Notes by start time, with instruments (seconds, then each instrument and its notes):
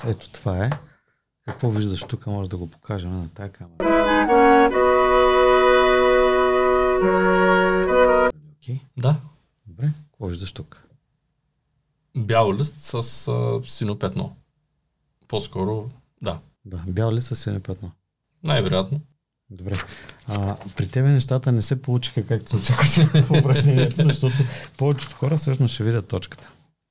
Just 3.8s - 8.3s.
3.80 bassoon G#3, clarinet E4, oboe B4, flute E5
4.04 clarinet D#4, flute G#5
4.25 bassoon A#3, clarinet C#4, oboe C#5, flute F#5
4.69 bassoon B3, clarinet F#4, oboe B4, flute D#5
7.00 bassoon F#3, oboe A#4, flute C#5
7.86 bassoon B3, oboe B4, flute D#5
8.07 oboe A#4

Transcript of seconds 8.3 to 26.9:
Okay? Да. Добре. Какво виждаш тук? Бял лист с а, сино петно. По-скоро, да. Да, бял лист с сино петно. Най-вероятно. Добре. А, при тебе нещата не се получиха както се очакваше в упражнението, защото повечето хора всъщност ще видят точката.